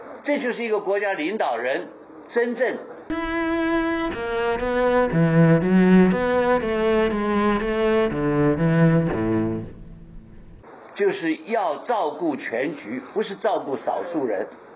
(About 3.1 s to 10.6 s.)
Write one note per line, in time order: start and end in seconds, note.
3.10 4.10 E4
4.13 4.59 A#3
4.59 5.09 B3
5.12 5.61 E3
5.61 6.11 F#3
6.11 6.61 B3
6.61 7.11 A3
7.11 7.60 G#3
7.60 8.10 A3
8.11 8.57 D3
8.57 9.07 E3
9.13 9.63 A2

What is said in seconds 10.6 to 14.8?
就是要照顾全局，不是照顾少数人。”